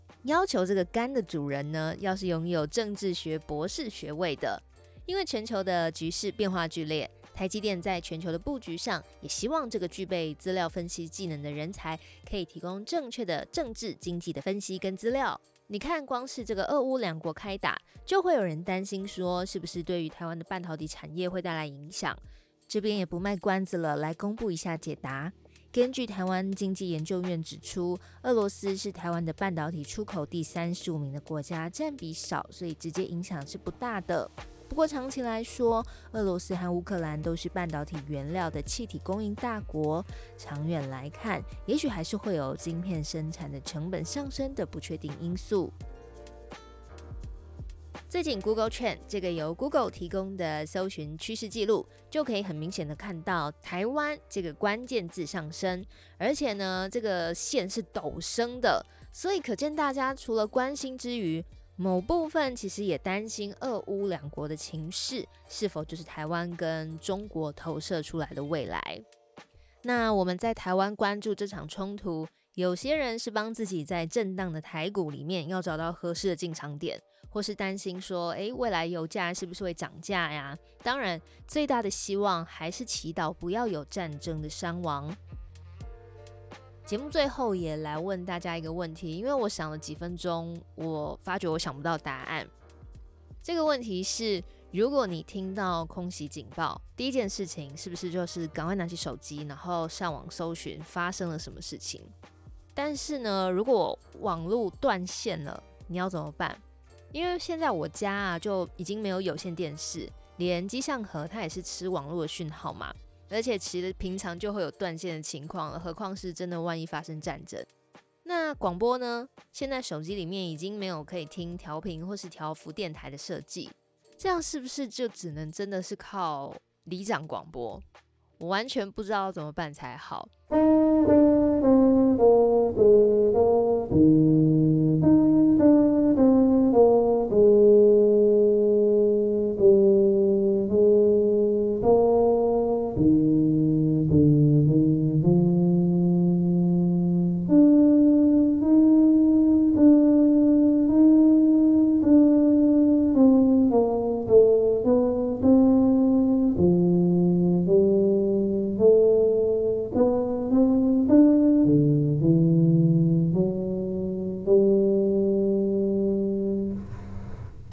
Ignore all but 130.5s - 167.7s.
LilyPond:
\new Staff \with { instrumentName = "tuba" } { \time 4/4 \tempo 4 = 53 dis'8 d'8 c'8 ais8 gis8 ais8 dis4 | dis'8 d'8 c'8 ais8 gis2 | g4 gis4 ais4 dis4 | d8 dis8 f2 d'4 |
dis'4 d'4 dis'4 d'4 | c'8 ais8 a8 b8 c'4 f4 | g4 a4 b8 c'8 d'8 d8 | e4 fis4 g2 | }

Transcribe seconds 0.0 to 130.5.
要求这个肝的主人呢，要是拥有政治学博士学位的，因为全球的局势变化剧烈。台积电在全球的布局上，也希望这个具备资料分析技能的人才，可以提供正确的政治经济的分析跟资料。你看，光是这个俄乌两国开打，就会有人担心说，是不是对于台湾的半导体产业会带来影响？这边也不卖关子了，来公布一下解答。根据台湾经济研究院指出，俄罗斯是台湾的半导体出口第三十五名的国家，占比少，所以直接影响是不大的。不过长期来说，俄罗斯和乌克兰都是半导体原料的气体供应大国。长远来看，也许还是会有晶片生产的成本上升的不确定因素。最近 Google Trend 这个由 Google 提供的搜寻趋势记录，就可以很明显的看到台湾这个关键字上升，而且呢，这个线是陡升的，所以可见大家除了关心之余，某部分其实也担心俄乌两国的情势是否就是台湾跟中国投射出来的未来。那我们在台湾关注这场冲突，有些人是帮自己在震荡的台股里面要找到合适的进场点，或是担心说，诶，未来油价是不是会涨价呀？当然，最大的希望还是祈祷不要有战争的伤亡。节目最后也来问大家一个问题，因为我想了几分钟，我发觉我想不到答案。这个问题是：如果你听到空袭警报，第一件事情是不是就是赶快拿起手机，然后上网搜寻发生了什么事情？但是呢，如果网络断线了，你要怎么办？因为现在我家啊就已经没有有线电视，连机上盒它也是吃网络的讯号嘛。而且其实平常就会有断线的情况，何况是真的万一发生战争。那广播呢？现在手机里面已经没有可以听调频或是调幅电台的设计，这样是不是就只能真的是靠里长广播？我完全不知道怎么办才好，